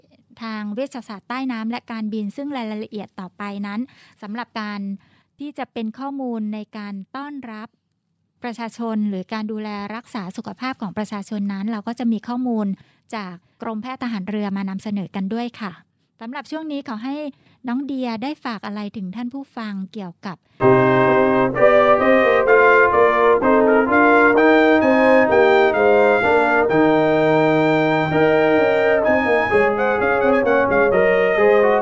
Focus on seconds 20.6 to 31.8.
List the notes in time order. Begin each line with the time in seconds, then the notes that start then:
20.60 C3 D#4 G4 C5
21.07 C4
21.54 B3 G4 D5
21.99 C4 C5 D#5
22.23 A#3
22.44 A3 F4 F5
22.91 A#3 A#4 D5
23.41 C4 D#4 A4 C5
23.66 A#4
23.86 D4 F4 A#4 F5
24.33 D#4 G5
24.80 C4 C5 G#5
25.27 A#3 G4 G5
25.73 G#3 C5 F5
26.22 A#3 D4 A#4
26.68 D#3 D#4 G5
28.10 D#4 A#4 D#5
28.57 C#4
29.03 C4 D#4 G#5
29.25 A#3
29.50 G#3 G#4 C#5
29.76 C5 F#5
29.98 C#4 C#5 F5
30.20 C4 F#5
30.32 G#5
30.42 A#3 C#4 F#5
30.69 G#3 F5
30.91 F#3 A#4 D#5
31.36 G#3 G#4 C5
31.62 F#4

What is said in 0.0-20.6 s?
ทางเวชศาสตร์ใต้น้ำและการบินซึ่งรายละเอียดต่อไปนั้นสำหรับการที่จะเป็นข้อมูลในการต้อนรับประชาชนหรือการดูแลรักษาสุขภาพของประชาชนนั้น เราก็จะมีข้อมูลจากกรมแพทย์ทหารเรือมานำเสนอกันด้วยค่ะสำหรับช่วงนี้ขอให้น้องเดียได้ฝากอะไรถึงท่านผู้ฟังเกี่ยวกับ